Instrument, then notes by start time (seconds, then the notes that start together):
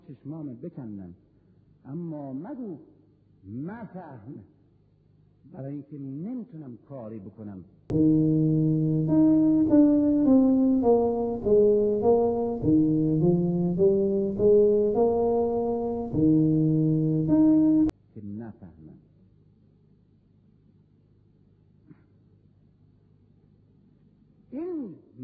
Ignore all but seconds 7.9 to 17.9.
tuba
7.90 D#3
9.07 D#4
9.69 D4
10.25 C4
10.82 A#3
11.44 G#3
12.02 A#3
12.62 D#3
13.20 F3
13.77 G3
14.38 G#3
14.94 A#3
16.13 D#3
17.27 D#4